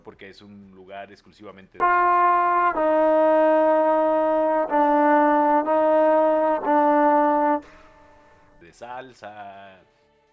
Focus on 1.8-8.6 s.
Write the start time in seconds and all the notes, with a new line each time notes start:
1.80 F4
2.75 D#4
4.69 D4
5.64 D#4
6.64 D4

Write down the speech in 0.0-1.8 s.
porque es un lugar exclusivamente